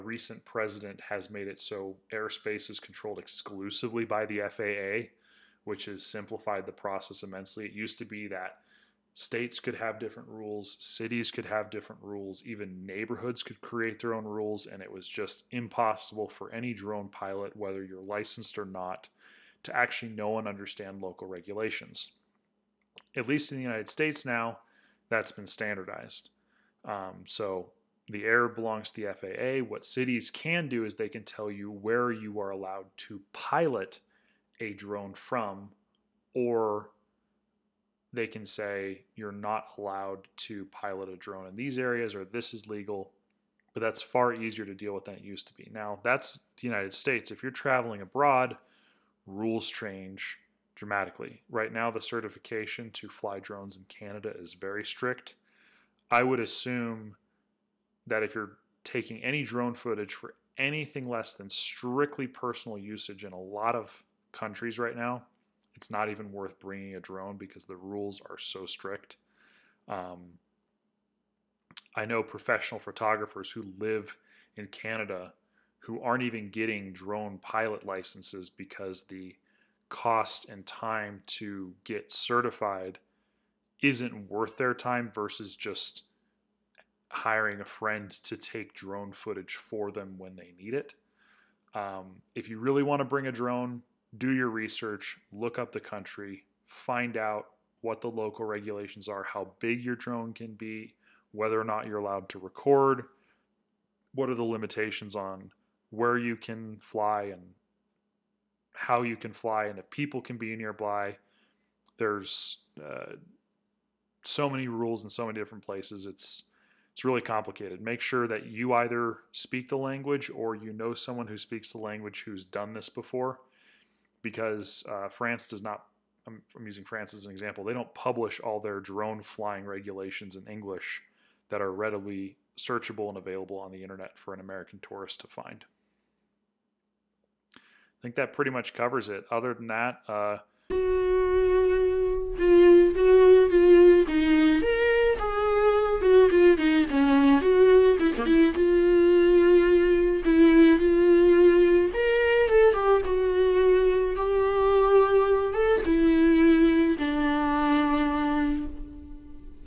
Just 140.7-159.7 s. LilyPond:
\new Staff \with { instrumentName = "viola" } { \time 4/4 \tempo 4 = 107 fis'2. f'4 | fis'4 f'4 dis'4 ais'4 | gis'4. fis'8 f'8 dis'8 cis'4 | fis'4 e'16 ais16 e'8 f'2~ |
f'4 e'4 f'2 | ais'4 a'8 g'8 fis'2 | g'2~ g'8 a'8 e'4~ | e'4 d'2. | }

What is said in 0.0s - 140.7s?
recent president has made it so airspace is controlled exclusively by the FAA which has simplified the process immensely. It used to be that states could have different rules, cities could have different rules, even neighborhoods could create their own rules, and it was just impossible for any drone pilot, whether you're licensed or not, to actually know and understand local regulations. At least in the United States now, that's been standardized. Um, so the air belongs to the FAA. What cities can do is they can tell you where you are allowed to pilot a drone from, or they can say you're not allowed to pilot a drone in these areas or this is legal. but that's far easier to deal with than it used to be. Now, that's the United States. If you're traveling abroad, rules change dramatically. Right now, the certification to fly drones in Canada is very strict. I would assume that if you're taking any drone footage for anything less than strictly personal usage in a lot of countries right now, it's not even worth bringing a drone because the rules are so strict. Um, I know professional photographers who live in Canada who aren't even getting drone pilot licenses because the cost and time to get certified isn't worth their time versus just hiring a friend to take drone footage for them when they need it. Um, if you really want to bring a drone, do your research, look up the country, find out what the local regulations are, how big your drone can be, whether or not you're allowed to record, what are the limitations on where you can fly and how you can fly, and if people can be nearby. There's uh, so many rules in so many different places. It's it's really complicated. Make sure that you either speak the language or you know someone who speaks the language who's done this before, because uh, France does not. I'm, using France as an example. They don't publish all their drone flying regulations in English that are readily searchable and available on the internet for an American tourist to find. I think that pretty much covers it. Other than that, uh,